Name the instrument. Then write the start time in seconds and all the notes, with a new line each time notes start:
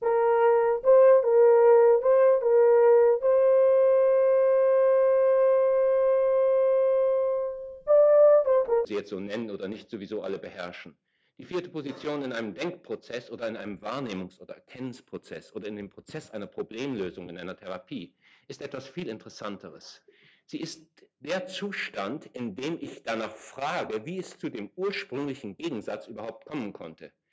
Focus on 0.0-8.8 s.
horn
0.02 A#4
0.83 C5
1.23 A#4
2.02 C5
2.41 A#4
3.21 C5
7.86 D5
8.45 C5
8.68 A#4